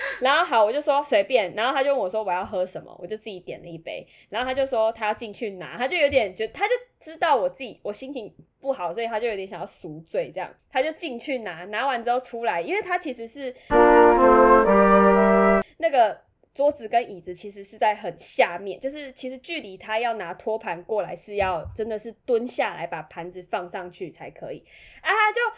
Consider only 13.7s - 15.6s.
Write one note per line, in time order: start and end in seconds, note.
13.70 14.20 A#3
13.70 14.16 D4
13.70 14.64 F4
13.70 14.20 A#4
14.16 14.66 A3
14.16 14.64 C4
14.16 14.65 C5
14.64 15.62 G3
14.64 15.62 G4
14.64 15.60 A#4
14.64 15.13 D5
15.14 15.62 E5